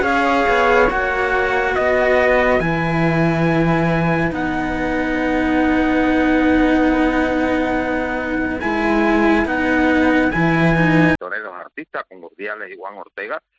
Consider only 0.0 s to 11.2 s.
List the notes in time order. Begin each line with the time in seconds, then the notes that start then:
0.00 C#4 G#4 C#5 F5
0.48 B3
0.89 A#3 F#4 F#5
1.72 B3 B4 D#5
2.59 E3 E4 G#5
4.30 B3 D#4 F#5
8.60 G#3 E4 G#5
9.45 B3 D#4 F#5
10.31 E3 E4 G#5
10.75 D#4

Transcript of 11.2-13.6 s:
toreros artistas con Urdiales y Juan Ortega,